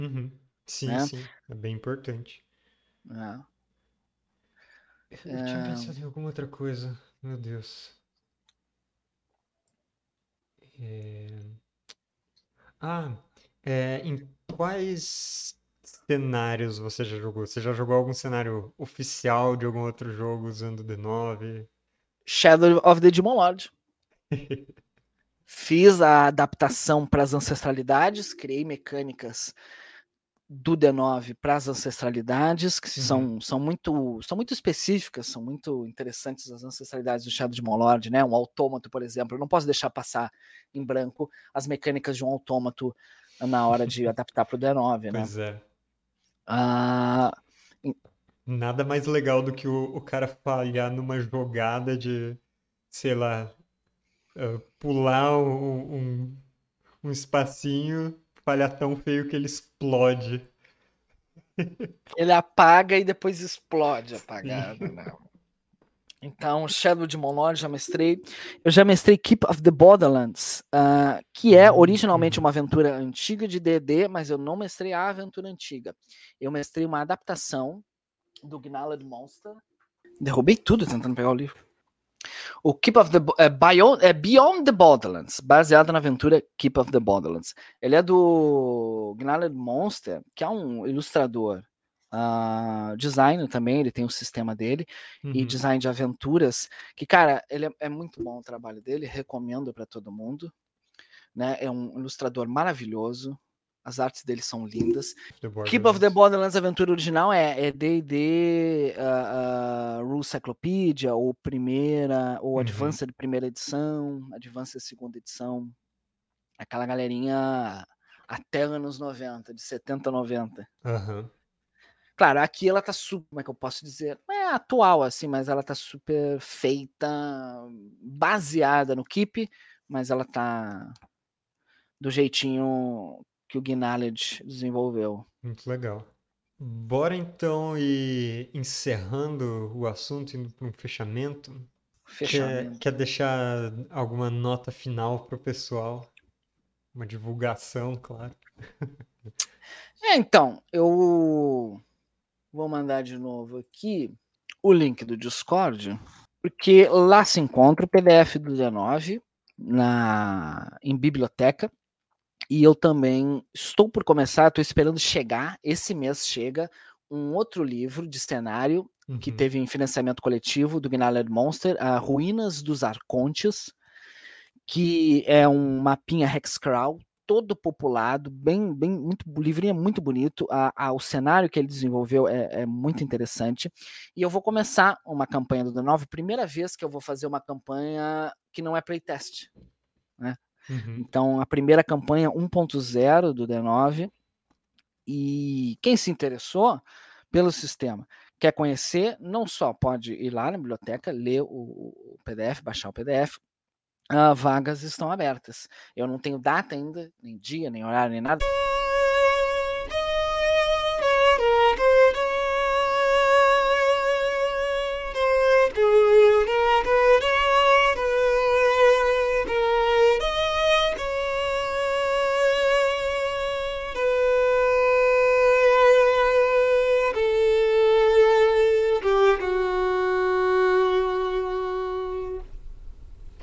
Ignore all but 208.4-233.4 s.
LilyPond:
\new Staff \with { instrumentName = "violin" } { \time 4/4 \tempo 4 = 80 cis''2 dis''4. cis''8 | ais'8 c''8 cis''2.~ | cis''4 c''8. gis'4 ais'8 b'8 cis''16~ | cis''8. b'2 ais'4 dis''16~ |
dis''8. cis''2.~ cis''16~ | cis''8. b'2.~ b'16~ | b'4 a'2~ a'8 g'8 | fis'1 | }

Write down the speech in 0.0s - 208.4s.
Uhum. Sim, né? sim. É bem importante. É. Eu tinha é... pensado em alguma outra coisa. Meu Deus. É... Ah, é, em quais cenários você já jogou? Você já jogou algum cenário oficial de algum outro jogo usando D9? Shadow of the Demon Lord. Fiz a adaptação para as ancestralidades, criei mecânicas do D9 para as ancestralidades, que uhum. são, são, muito, são muito específicas, são muito interessantes as ancestralidades do Shadow de Molord, né? Um autômato, por exemplo, eu não posso deixar passar em branco as mecânicas de um autômato na hora de adaptar para o D9, né? Pois é. Ah, Nada mais legal do que o, o cara falhar numa jogada de, sei lá, uh, pular um, um, um espacinho falhar tão feio que ele explode. Ele apaga e depois explode apagado, né? Então, Shadow de Monor já mestrei. Eu já mestrei Keep of the Borderlands, uh, que é originalmente uma aventura antiga de D&D, mas eu não mestrei a aventura antiga. Eu mestrei uma adaptação do Gnalled Monster. Derrubei tudo tentando pegar o livro. O Keep of the é, Beyond, é Beyond the Borderlands, baseado na aventura Keep of the Borderlands. Ele é do Gnarled Monster, que é um ilustrador, uh, designer também, ele tem o um sistema dele, uhum. e design de aventuras, que, cara, ele é, é muito bom o trabalho dele, recomendo para todo mundo. Né? É um ilustrador maravilhoso, as artes dele são lindas. Keep of the Borderlands aventura original é D&D é uh, uh, Rule Cyclopedia, ou primeira, ou uhum. Advanced primeira edição, Advanced segunda edição. Aquela galerinha até anos 90, de 70 a 90. Uhum. Claro, aqui ela tá super, como é que eu posso dizer? Não é atual assim, mas ela tá super feita, baseada no Keep, mas ela tá do jeitinho que o Gnaled desenvolveu. Muito legal. Bora então ir encerrando o assunto, indo para um fechamento. Fechamento. Quer, quer deixar alguma nota final para o pessoal? Uma divulgação, claro. É, então, eu vou mandar de novo aqui o link do Discord, porque lá se encontra o PDF do 19 na, em biblioteca. E eu também estou por começar, estou esperando chegar, esse mês chega, um outro livro de cenário uhum. que teve em financiamento coletivo do Gnarled Monster, a Ruínas dos Arcontes, que é um mapinha Hexcrawl todo populado, bem, bem, muito, o livrinho é muito bonito, a, a, o cenário que ele desenvolveu é, é, muito interessante, e eu vou começar uma campanha do D9, primeira vez que eu vou fazer uma campanha que não é playtest, né? Uhum. Então, a primeira campanha 1.0 do D9. E quem se interessou pelo sistema, quer conhecer, não só pode ir lá na biblioteca, ler o, PDF, baixar o PDF, Uh, vagas estão abertas. Eu não tenho data ainda, nem dia, nem horário, nem nada.